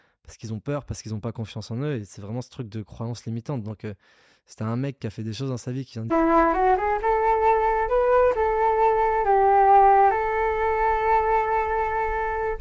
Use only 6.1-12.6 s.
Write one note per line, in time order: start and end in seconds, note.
6.10 6.53 E4
6.53 6.76 F#4
6.77 6.99 G#4
7.02 7.88 A4
7.88 8.33 B4
8.35 9.24 A4
9.24 10.10 G4
10.10 12.57 A4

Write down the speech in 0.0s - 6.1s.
parce qu'ils ont peur, parce qu'ils n'ont pas confiance en eux. Et c'est vraiment ce truc de croyance limitante. Donc, euh, si t'as un mec qui a fait des choses dans sa vie qui vient de